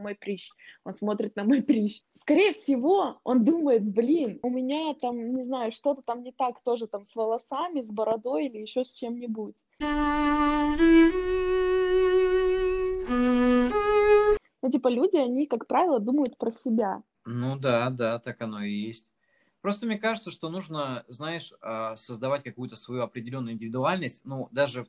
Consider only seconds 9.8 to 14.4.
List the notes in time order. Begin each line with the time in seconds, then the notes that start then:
9.80 D4
10.78 E4
11.10 F#4
13.08 B3
13.70 G#4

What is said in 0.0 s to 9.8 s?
мой прищ, он смотрит на мой прищ. Скорее всего, он думает, блин, у меня там, не знаю, что-то там не так тоже там с волосами, с бородой или еще с чем-нибудь.